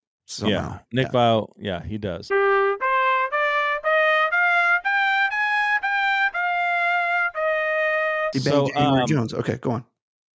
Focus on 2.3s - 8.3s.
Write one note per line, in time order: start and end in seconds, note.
2.30 2.79 G4
2.80 3.31 C5
3.31 3.81 D5
3.83 4.31 D#5
4.31 4.81 F5
4.83 5.30 G5
5.30 5.80 G#5
5.82 6.32 G5
6.33 7.34 F5
7.34 8.33 D#5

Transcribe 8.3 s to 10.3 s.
He so banged January um, Jones. Okay, go on.